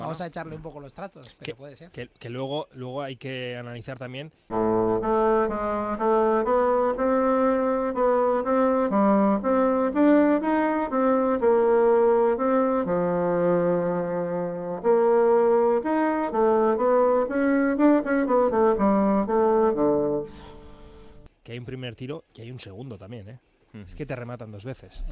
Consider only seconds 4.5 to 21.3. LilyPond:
\new Staff \with { instrumentName = "bassoon" } { \time 4/4 \tempo 4 = 122 a,4 a4 gis4 a4 | b4 c'2 b4 | c'4 g4 c'4 d'4 | dis'4 c'4 ais2 |
c'4 f2.~ | f4 ais2 dis'4 | a4 b4 cis'4 d'8 cis'8 | b8 a8 g4 a4 d4 | }